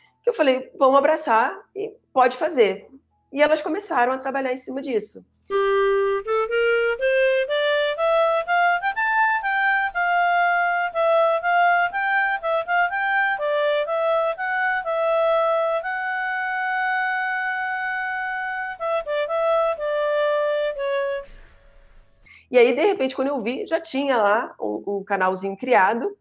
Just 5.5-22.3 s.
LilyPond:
\new Staff \with { instrumentName = "clarinet" } { \time 4/4 \tempo 4 = 122 g'4. a'8 ais'4 c''4 | d''4 e''4 f''8. g''16 a''4 | g''4 f''2 e''4 | f''4 g''4 e''8 f''8 g''4 |
d''4 e''4 fis''4 e''4~ | e''4 fis''2.~ | fis''2. e''8 d''8 | e''4 d''2 cis''4 | }